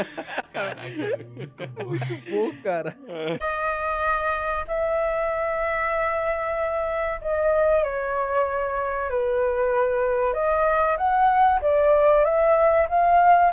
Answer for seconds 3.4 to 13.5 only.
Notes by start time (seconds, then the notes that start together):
3.40 D#5
4.67 E5
7.21 D#5
7.83 C#5
9.10 B4
10.33 D#5
10.97 F#5
11.61 D5
12.24 E5
12.89 F5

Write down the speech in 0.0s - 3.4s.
Caraca, muito bom. Pô, cara.